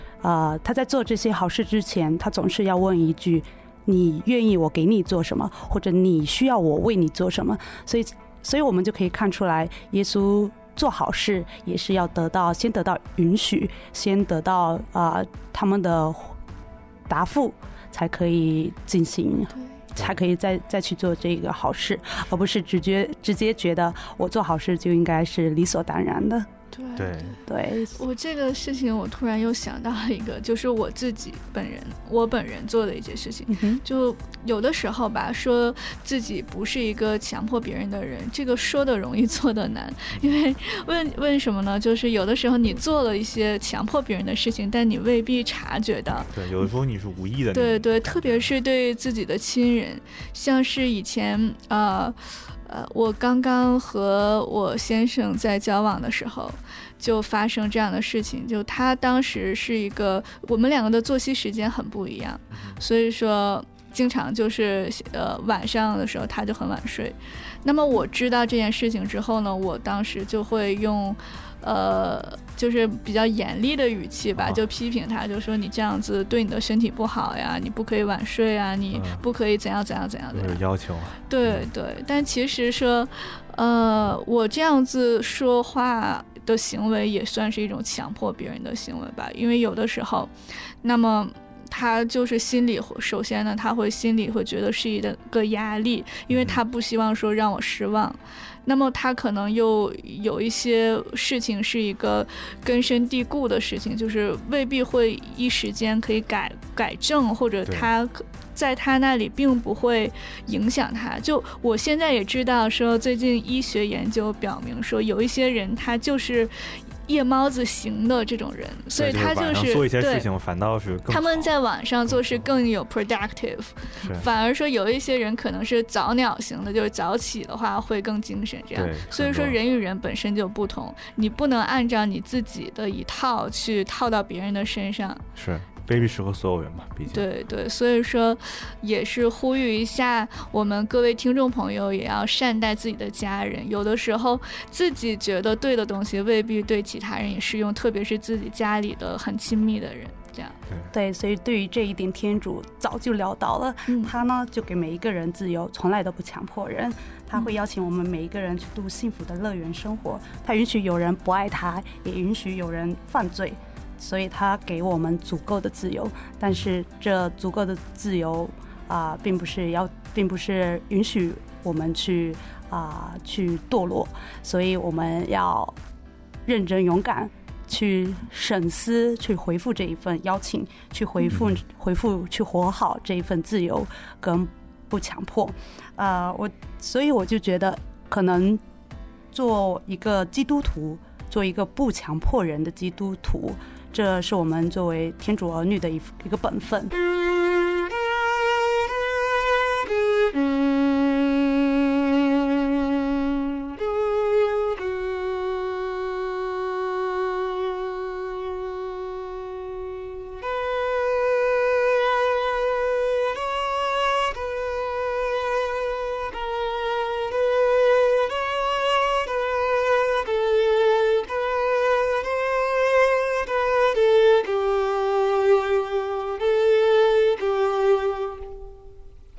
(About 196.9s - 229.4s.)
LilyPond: \new Staff \with { instrumentName = "violin" } { \time 4/4 \tempo 4 = 61 f'4 ais'4 b'4 gis'8 cis'8~ | cis'2. gis'4 | fis'1~ | fis'4.~ fis'16 b'2~ b'16~ |
b'8. cis''4 b'2 ais'16~ | ais'8. b'4 cis''4 b'4 a'16~ | a'8. b'4 c''4~ c''16 b'8 a'8 | g'2 a'4 g'4 | }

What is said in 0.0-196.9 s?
啊、他在做这些好事之前，他总是要问一句。你愿意我给你做什么，或者你需要我为你做什么？所以，所以我们就可以看出来，耶稣做好事也是要得到先得到允许，先得到啊、他们的答复，才可以进行，才可以再再去做这个好事，而不是直接直接觉得我做好事就应该是理所当然的。对对，对，我这个事情，我突然又想到了一个，就是我自己本人，我本人做的一件事情，嗯、就有的时候吧，说自己不是一个强迫别人的人，这个说的容易， 做的难，因为问为什么呢？就是有的时候你做了一些强迫别人的事情，但你未必察觉到。对，有的时候你是无意的。对对，特别是对自己的亲人，像是以前啊。呃呃，我刚刚和我先生在交往的时候，就发生这样的事情。就他当时是一个，我们两个的作息时间很不一样，所以说经常就是呃晚上的时候他就很晚睡。那么我知道这件事情之后呢，我当时就会用。呃，就是比较严厉的语气吧，就批评他，就说你这样子对你的身体不好呀，你不可以晚睡啊，你不可以怎样怎样怎样。的要求啊。对对，但其实说，呃，我这样子说话的行为也算是一种强迫别人的行为吧，因为有的时候，那么他就是心里首先呢，他会心里会觉得是一个压力，因为他不希望说让我失望。那么他可能又有一些事情是一个根深蒂固的事情，就是未必会一时间可以改改正，或者他在他那里并不会影响他。就我现在也知道，说最近医学研究表明说，有一些人他就是。夜猫子型的这种人，所以他就是，就是做一些事情反倒是他们在晚上做事更有 productive，反而说有一些人可能是早鸟型的，就是早起的话会更精神这样。所以说人与人本身就不同，你不能按照你自己的一套去套到别人的身上。是。Baby 适合所有人嘛？毕竟对对，所以说也是呼吁一下我们各位听众朋友，也要善待自己的家人。有的时候自己觉得对的东西，未必对其他人也适用，特别是自己家里的很亲密的人。这样对，所以对于这一点，天主早就料到了。嗯，他呢就给每一个人自由，从来都不强迫人。他会邀请我们每一个人去度幸福的乐园生活。他允许有人不爱他，也允许有人犯罪。所以他给我们足够的自由，但是这足够的自由啊、呃，并不是要，并不是允许我们去啊、呃、去堕落，所以我们要认真勇敢去审思，去回复这一份邀请，去回复回复去活好这一份自由跟不强迫。啊、呃，我所以我就觉得，可能做一个基督徒，做一个不强迫人的基督徒。这是我们作为天主儿女的一一个本分，